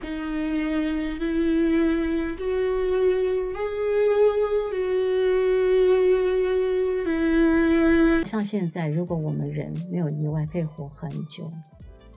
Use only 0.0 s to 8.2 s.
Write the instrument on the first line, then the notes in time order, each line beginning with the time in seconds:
viola
0.03 D#4
1.19 E4
2.38 F#4
3.54 G#4
4.71 F#4
7.05 E4